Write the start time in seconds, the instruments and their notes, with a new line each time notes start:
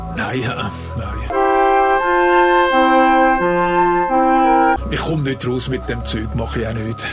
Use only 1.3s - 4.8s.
1.30 bassoon E4, clarinet G4, oboe C5, flute G5
1.98 bassoon F4, clarinet F4, flute A5
2.70 bassoon C4, clarinet E4, flute G5
3.37 bassoon F3, clarinet F4, flute A5
4.07 bassoon C4, clarinet E4, flute G5
4.44 oboe A#4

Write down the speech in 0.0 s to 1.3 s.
Nein, äh, nein.